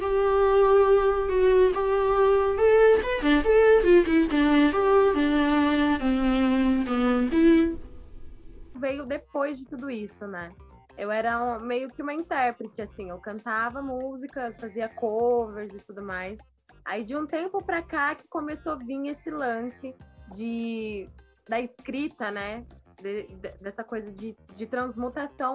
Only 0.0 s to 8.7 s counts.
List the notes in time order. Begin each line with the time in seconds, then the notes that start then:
0.00 G4
1.28 F#4
1.74 G4
2.58 A4
3.03 B4
3.21 D4
3.44 A4
3.83 F4
4.06 E4
4.31 D4
4.72 G4
5.14 D4
6.00 C4
6.86 B3
7.32 E4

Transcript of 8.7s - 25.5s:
veio depois de tudo isso, né? Eu era um, meio que uma intérprete, assim, eu cantava músicas, fazia covers e tudo mais. Aí de um tempo para cá que começou a vir esse lance de da escrita, né? De, de, dessa coisa de, de transmutação